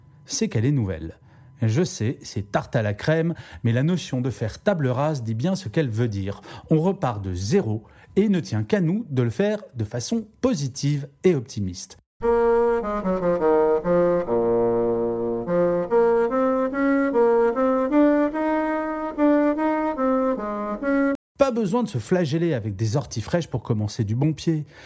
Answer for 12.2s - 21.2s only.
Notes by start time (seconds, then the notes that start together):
12.21 A#3
12.82 G#3
13.03 F#3
13.20 F3
13.38 D#3
13.83 F3
14.26 A#2
15.46 F3
15.89 A#3
16.29 C4
16.71 C#4
17.12 A#3
17.54 C4
17.89 D4
18.32 D#4
19.16 D4
19.56 D#4
19.96 C4
20.36 G#3
20.81 C#4